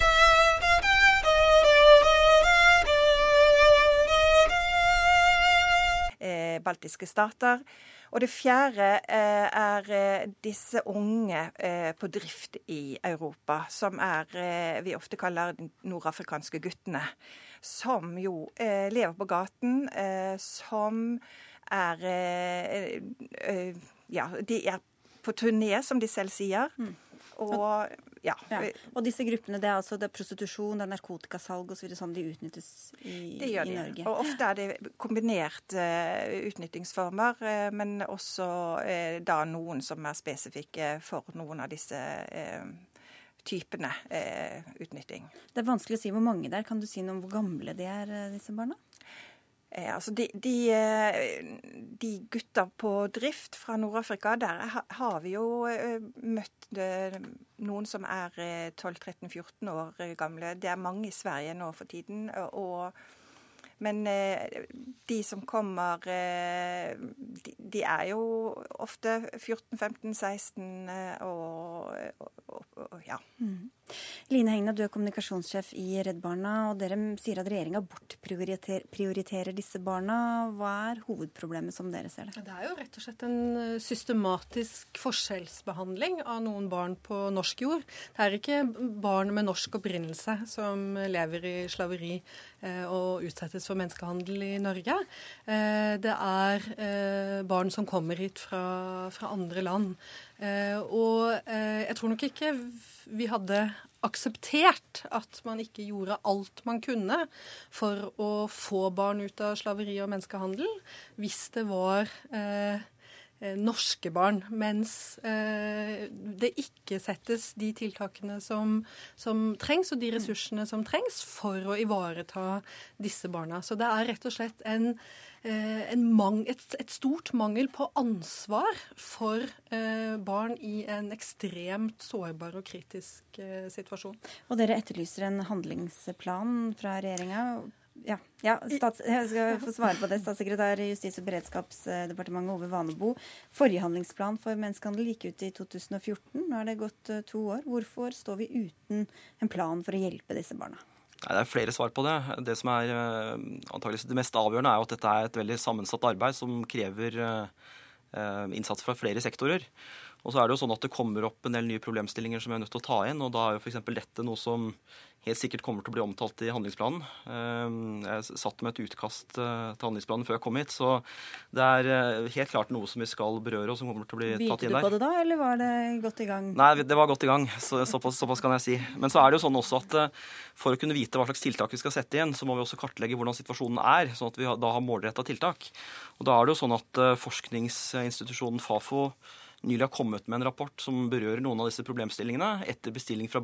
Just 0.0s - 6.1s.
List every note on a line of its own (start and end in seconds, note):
0.00 0.60 E5
0.61 0.81 F5
0.82 1.22 G5
1.23 1.63 D#5
1.63 2.02 D5
2.02 2.43 D#5
2.43 2.83 F5
2.86 4.07 D5
4.07 4.48 D#5
4.49 6.10 F5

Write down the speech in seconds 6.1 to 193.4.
baltiske stater. Og det fjerde eh, er eh, disse unge eh, på drift i Europa, som er vi ofte kaller de nordafrikanske guttene. Som jo lever på gaten, som er Ja, de er på turné, som de selv sier. Mm. Og ja. ja. Og disse gruppene, det er altså det er prostitusjon, det er narkotikasalg osv. sånn de utnyttes i, det gjør i de. Norge? Og ofte er det kombinerte uh, utnyttingsformer, uh, men også uh, da noen som er spesifikke for noen av disse typene utnytting. Det er vanskelig å si hvor mange det er. Kan du si noe om hvor gamle de er, disse barna? Eh, altså de, de, eh, de, gutta på drift fra Nord-Afrika, der har vi jo eh, møtt noen som er 12-13-14 år gamle. Det er mange i Sverige nå for tiden. og men de som kommer, de, de er jo ofte 14-15-16 og, og, og, ja. Mm. Line Hegne, du er kommunikasjonssjef i Redd Barna, og dere sier at regjeringa bortprioriterer disse barna. Hva er hovedproblemet som dere ser det? Det er jo rett og slett en eh, systematisk forskjellsbehandling av noen barn på norsk jord. Det er ikke barn med norsk opprinnelse som lever i slaveri eh, og utsettes for menneskehandel i Norge. Eh, det er barn som kommer hit fra, fra andre land. Og jeg tror nok ikke vi hadde akseptert at man ikke gjorde alt man kunne for å få barn ut av slaveri og menneskehandel, hvis det var eh, Eh, norske barn, mens eh, det ikke settes de tiltakene som, som, trengs, og de ressursene som trengs for å ivareta disse barna. Så det er rett og slett en, eh, en mang, et, et, stort mangel på ansvar for barn i en ekstremt sårbar og kritisk situasjon. Og dere etterlyser en handlingsplan fra regjeringa ja, ja stats, jeg skal få svare på det. Statssekretær i Justis- og beredskapsdepartementet Ove Vanebo. Forrige handlingsplan for menneskehandel gikk ut i 2014. Nå er det gått eh, to år. Hvorfor står vi uten en plan for å hjelpe disse barna? Nei, det er flere svar på det. Det som er eh, antageligvis det mest avgjørende, er jo at dette er et veldig sammensatt arbeid som krever eh, innsats fra flere sektorer. Og så er det jo sånn at det kommer opp en del nye problemstillinger som vi er nødt til å ta inn. og Da er jo f.eks. dette noe som helt sikkert kommer til å bli omtalt i handlingsplanen. Eh, jeg satt med et utkast eh, til handlingsplanen før jeg kom hit, så det er eh, helt klart noe som vi skal berøre, og som kommer til å bli Byte tatt inn der. Begynte du på det da, eller var det godt i gang? Nei, det var godt i gang. Så, såpass, såpass, kan jeg si. Men så er det jo sånn også at for å kunne vite hva slags tiltak vi skal sette inn, så må vi også kartlegge hvordan situasjonen er, sånn at vi da har målretta tiltak. Og da er det jo sånn at forskningsinstitusjonen Fafo nylig har kommet med en rapport som berører noen av disse problemstillingene etter bestilling fra